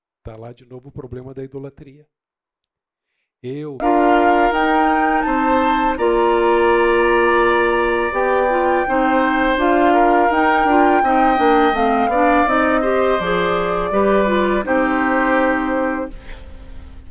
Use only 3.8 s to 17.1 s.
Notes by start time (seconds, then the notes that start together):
3.80 D4 F4 A#4 F5
4.51 D#4 G5
5.21 C4 C5 A5
5.96 A#3 F4 D5 A#5
8.11 B3 G4 G5
8.49 F4
8.87 C4 D#4 C5
9.56 D4 F4 F5
9.93 A#4
10.30 D#4 G5
10.65 D4 F4
11.02 C4 D#4 D#5
11.36 A#3 D4
11.72 A3 C4 F5
12.07 B3 D4 D5
12.46 C4 D#4 D#5
12.81 G4 C5
13.19 F3 G#4 D5
13.91 G3 G4 B4
14.26 F4
14.63 C4 D#4 G4 C5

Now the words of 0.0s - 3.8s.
Está lá de novo o problema da idolatria. Eu,